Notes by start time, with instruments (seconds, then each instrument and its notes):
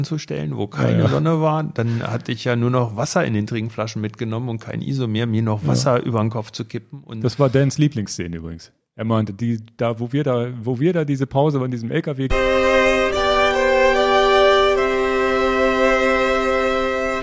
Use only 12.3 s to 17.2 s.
12.30 cello C4, viola G4, violin C5 D#5
13.12 cello B3, violin D5 G5
13.53 violin C5
13.95 violin D5
14.75 cello C4, violin C5 E5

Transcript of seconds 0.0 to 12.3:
zu stellen, wo keine Ja, ja. Sonne war. Dann hatte ich ja nur noch Wasser in den Trinkflaschen mitgenommen und kein ISO mehr, mir noch Wasser über den Kopf zu kippen. Und Das war Dans Lieblingsszene übrigens. Er meinte, die, da, wo wir da, wo wir da diese Pause an diesem LKW